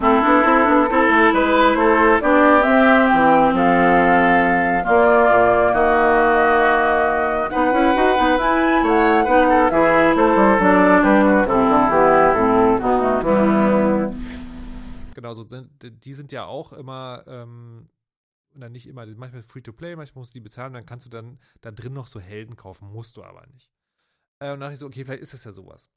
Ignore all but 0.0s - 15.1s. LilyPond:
<<
  \new Staff \with { instrumentName = "flute" } { \time 4/4 \tempo 4 = 136 a'2. b'4 | c''4 d''4 e''4 g''4 | f''2. d''4~ | d''4 dis''2.~ |
dis''4 fis''2 gis''4 | fis''2 e''4 c''4 | d''4 b'4 a'4 g'4 | a'4 fis'4 e'2 | }
  \new Staff \with { instrumentName = "oboe" } { \time 4/4 e'2 a'4 b'4 | a'4 g'2. | a'2. f'4~ | f'4 fis'2.~ |
fis'4 b'2. | cis''4 b'8 a'8 gis'4 a'4~ | a'4 g'8 fis'8 e'2~ | e'4 dis'4 b2 | }
  \new Staff \with { instrumentName = "clarinet" } { \time 4/4 c'8 d'8 e'8 d'8 e'2~ | e'4 d'4 c'2~ | c'2. ais4~ | ais1~ |
ais4 dis'8 e'8 fis'8 dis'8 e'4~ | e'4 dis'4 e'2 | d'2 c'4 b4 | c'4 b8 a8 g2 | }
  \new Staff \with { instrumentName = "bassoon" } { \time 4/4 a8 b8 c'8 b8 c'8 a8 gis4 | a4 b4 c'4 e4 | f2. ais4 | ais,4 dis2.~ |
dis4 b8 cis'8 dis'8 b8 e'4 | a4 b4 e4 a8 g8 | fis4 g4 c8 d8 e4 | a,4 b,4 e2 | }
>>